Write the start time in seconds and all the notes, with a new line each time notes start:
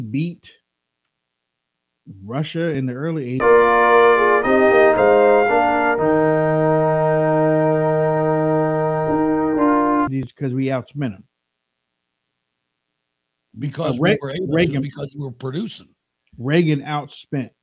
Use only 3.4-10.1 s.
3.40 A#3 F4 A#4 D5
4.16 G#4
4.42 C4 D#4 G4 D#5
4.70 A#3
4.95 G#3 C5 F5
5.48 A#3 D4 A#4
5.98 D#3 D#4 G5
9.09 D#4
9.55 D4 F4